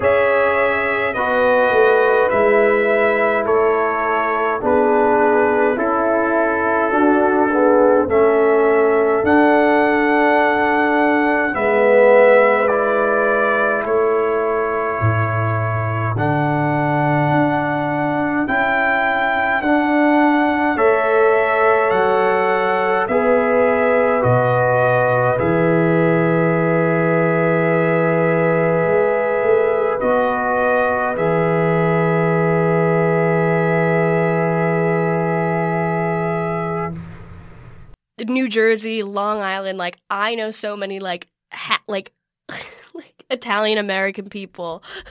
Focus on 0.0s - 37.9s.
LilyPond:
<<
  \new Staff \with { instrumentName = "trumpet" } { \time 4/4 \tempo 4 = 52 e''4 dis''4 e''4 cis''4 | b'4 a'2 e''4 | fis''2 e''4 d''4 | cis''2 fis''2 |
g''4 fis''4 e''4 fis''4 | e''4 dis''4 e''2~ | e''2 dis''4 e''4~ | e''1 | }
  \new Staff \with { instrumentName = "horn" } { \time 4/4 cis''4 b'2 a'4 | gis'4 e'4 fis'8 gis'8 a'4~ | a'2 b'2 | a'1~ |
a'2 cis''2 | b'1~ | b'1~ | b'1 | }
  \new Staff \with { instrumentName = "trombone" } { \time 4/4 gis'4 fis'4 e'2 | d'4 e'4 d'8 b8 cis'4 | d'2 b4 e'4~ | e'2 d'2 |
e'4 d'4 a'2 | gis'4 fis'4 gis'2~ | gis'2 fis'4 gis'4~ | gis'1 | }
  \new Staff \with { instrumentName = "tuba" } { \time 4/4 cis'4 b8 a8 gis4 a4 | b4 cis'4 d'4 a4 | d'2 gis2 | a4 a,4 d4 d'4 |
cis'4 d'4 a4 fis4 | b4 b,4 e2~ | e4 gis8 a8 b4 e4~ | e1 | }
>>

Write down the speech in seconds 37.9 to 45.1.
New Jersey, Long Island. Like I know so many like ha- like like Italian American people